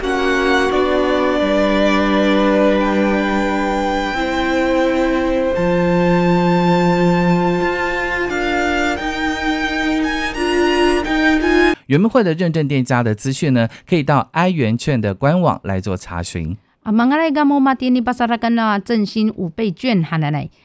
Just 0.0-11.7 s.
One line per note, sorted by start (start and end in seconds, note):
0.00 0.69 A#3
0.00 0.71 C#4
0.00 1.39 F#4
0.00 0.71 F#5
0.71 1.40 B3
0.71 4.15 D4
0.71 2.78 D5
1.39 4.12 G3
1.39 4.15 B4
2.80 5.55 G5
4.12 5.50 C4
4.12 5.53 E4
4.19 8.32 C5
5.55 7.60 F3
5.55 8.98 F4
5.55 8.29 A5
7.60 8.29 F4
8.29 8.98 D4
8.29 11.74 A#4
8.29 8.96 F5
8.96 10.36 D#4
8.96 10.35 D#4
8.96 10.00 G5
10.03 10.33 G#5
10.33 11.04 D4
10.33 11.04 F4
10.33 11.02 A#5
11.04 11.38 D#4
11.04 11.74 D#4
11.04 11.39 G5
11.41 11.74 F4
11.41 11.74 G#5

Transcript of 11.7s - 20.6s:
圆明会的认证店家的资讯呢，可以到 i 元券的官网来做查询。啊，马来个么嘛，店里巴萨拉跟那振兴五倍券喊来来。